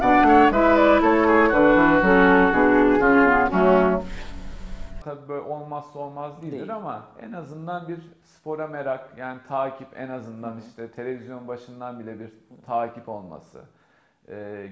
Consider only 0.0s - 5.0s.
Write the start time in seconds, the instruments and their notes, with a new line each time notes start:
0.00 bassoon B2, clarinet D4, oboe D5, flute F#5
0.22 bassoon A3
0.28 oboe C#5
0.50 bassoon G#3, clarinet E4, oboe B4, flute E5
0.76 flute D5
1.01 bassoon A3, oboe A4, flute C#5
1.27 oboe G#4
1.49 bassoon D3, clarinet D4, oboe F#4, flute B4
1.75 bassoon E3
2.02 bassoon F#3, clarinet C#4, flute A4
2.51 bassoon B2, clarinet D4, flute G#4
2.99 bassoon C#3, clarinet C#4, oboe F4
3.26 clarinet B3
3.48 bassoon F#3, clarinet A3, oboe C#4, flute F#4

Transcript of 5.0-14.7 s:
tabii böyle olmazsa olmaz değildir Değil. ama en azından bir spora merak yani takip en azından işte televizyon başından bile bir takip olması e,